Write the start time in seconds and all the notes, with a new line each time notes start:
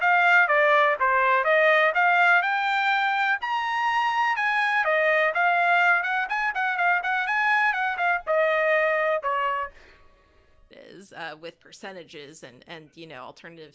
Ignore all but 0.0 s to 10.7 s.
0.00 F5
0.47 D5
0.99 C5
1.44 D#5
1.94 F5
2.42 G5
3.41 A#5
4.36 G#5
4.84 D#5
5.34 F5
6.02 F#5
6.29 G#5
6.54 F#5
6.77 F5
7.02 F#5
7.27 G#5
7.72 F#5
7.97 F5
8.26 D#5
9.22 C#5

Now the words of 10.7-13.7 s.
is uh, with percentages and and you know alternative